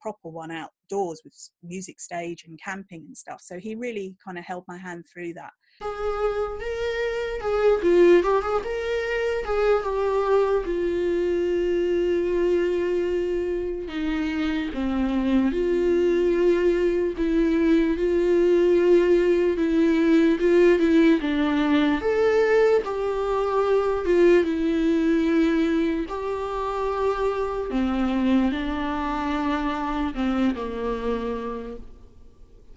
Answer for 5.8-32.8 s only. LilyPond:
\new Staff \with { instrumentName = "viola" } { \time 4/4 \tempo 4 = 74 gis'4 ais'4 gis'8 f'8 g'16 gis'16 ais'8~ | ais'8 gis'8 g'4 f'2~ | f'2 dis'4 c'4 | f'2 e'4 f'4~ |
f'4 e'4 f'8 e'8 d'4 | a'4 g'4. f'8 e'4~ | e'4 g'2 c'4 | d'2 c'8 ais4. | }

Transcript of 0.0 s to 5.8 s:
proper one outdoors with music stage and camping and stuff so he really kind of held my hand through that